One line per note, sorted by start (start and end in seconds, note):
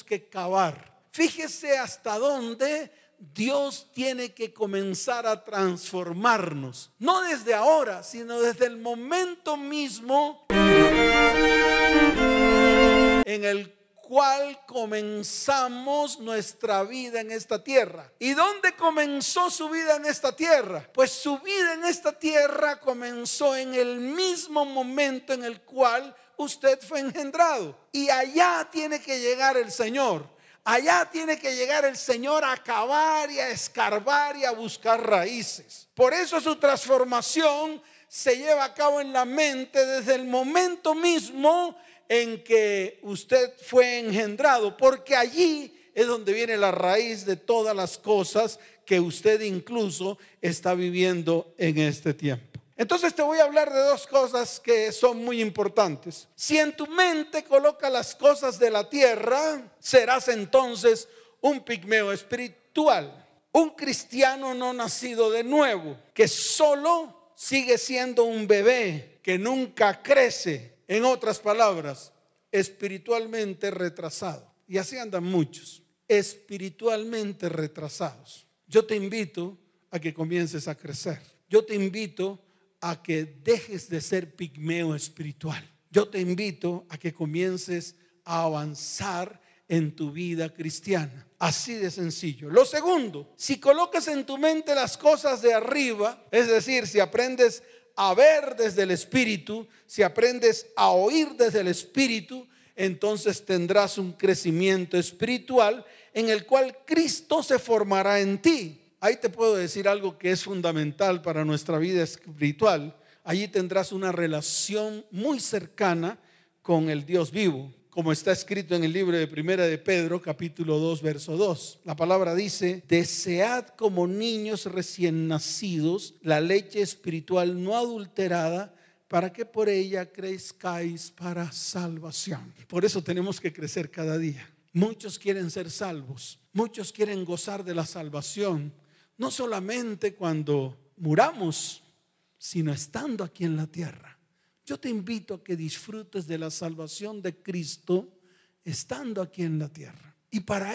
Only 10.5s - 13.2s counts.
10.50 10.71 G3
10.50 11.11 D#4
10.50 10.91 G4
10.50 10.93 D#5
10.71 10.92 D#3
10.91 11.31 A#3
10.91 12.12 A#4
10.91 11.34 F5
11.11 11.31 D4
11.31 12.12 D#4
11.31 11.92 D#4
11.31 12.15 G5
11.92 12.12 D4
12.14 13.23 A3
12.14 13.23 C4
12.14 13.23 C5
12.14 13.23 F5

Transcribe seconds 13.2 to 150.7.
en el cual comenzamos nuestra vida en esta tierra. ¿Y dónde comenzó su vida en esta tierra? Pues su vida en esta tierra comenzó en el mismo momento en el cual usted fue engendrado. Y allá tiene que llegar el Señor Allá tiene que llegar el Señor a cavar y a escarbar y a buscar raíces. Por eso su transformación se lleva a cabo en la mente desde el momento mismo en que usted fue engendrado, porque allí es donde viene la raíz de todas las cosas que usted incluso está viviendo en este tiempo. Entonces te voy a hablar de dos cosas que son muy importantes. Si en tu mente coloca las cosas de la tierra, serás entonces un pigmeo espiritual, un cristiano no nacido de nuevo, que solo sigue siendo un bebé, que nunca crece. En otras palabras, espiritualmente retrasado. Y así andan muchos, espiritualmente retrasados. Yo te invito a que comiences a crecer. Yo te invito a que dejes de ser pigmeo espiritual. Yo te invito a que comiences a avanzar en tu vida cristiana. Así de sencillo. Lo segundo, si colocas en tu mente las cosas de arriba, es decir, si aprendes a ver desde el Espíritu, si aprendes a oír desde el Espíritu, entonces tendrás un crecimiento espiritual en el cual Cristo se formará en ti. Ahí te puedo decir algo que es fundamental para nuestra vida espiritual. Allí tendrás una relación muy cercana con el Dios vivo, como está escrito en el libro de Primera de Pedro, capítulo 2, verso 2. La palabra dice, desead como niños recién nacidos la leche espiritual no adulterada para que por ella crezcáis para salvación. Por eso tenemos que crecer cada día. Muchos quieren ser salvos, muchos quieren gozar de la salvación, no solamente cuando muramos, sino estando aquí en la tierra. Yo te invito a que disfrutes de la salvación de Cristo estando aquí en la tierra. Y para